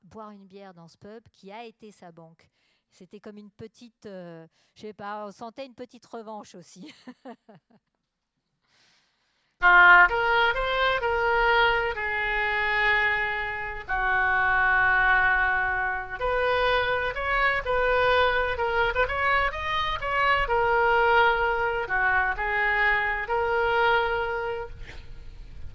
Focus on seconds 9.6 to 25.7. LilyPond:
\new Staff \with { instrumentName = "oboe" } { \time 4/4 \tempo 4 = 127 f'4 ais'4 c''4 ais'4~ | ais'4 gis'2.~ | gis'4 fis'2.~ | fis'2 b'2 |
cis''4 b'2 ais'8. b'16 | cis''4 dis''4 cis''4 ais'4~ | ais'2 fis'4 gis'4~ | gis'4 ais'2. | }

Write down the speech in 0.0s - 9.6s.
boire une bière dans ce pub qui a été sa banque. C'était comme une petite, euh, je sais pas, on sentait une petite revanche aussi.